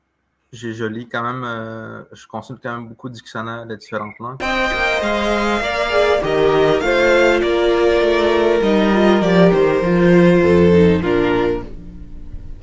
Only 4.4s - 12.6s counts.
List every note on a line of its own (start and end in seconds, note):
4.40 4.70 C4
4.40 5.61 C5
4.40 5.61 D#5
4.40 5.01 G5
4.73 5.01 A#3
5.01 5.60 G#3
5.01 6.22 F5
5.60 6.20 A#3
5.60 5.89 A#4
5.60 6.22 D5
5.89 6.19 G#4
6.21 6.81 D#3
6.21 6.81 G4
6.21 6.84 A#4
6.21 6.80 D#5
6.80 7.41 A3
6.80 8.62 F4
6.80 7.42 C5
6.80 7.40 F5
7.40 8.00 A#3
7.40 10.40 A#4
7.40 8.60 D5
8.00 8.60 A3
8.61 9.21 G3
8.61 8.93 D#4
8.61 9.22 D#5
8.93 9.22 F4
9.21 9.51 F3
9.21 9.82 G4
9.21 9.52 D5
9.53 9.81 D#3
9.53 11.02 C5
9.81 10.41 F3
9.81 10.72 F4
10.40 11.02 F2
10.40 11.00 A4
10.72 11.02 D#4
11.01 11.62 A#2
11.01 11.63 D4
11.01 11.61 F4
11.01 11.62 A#4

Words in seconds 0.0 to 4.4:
J'ai, je lis quand même. euh, je consulte quand même beaucoup de dictionnaires de différentes langues.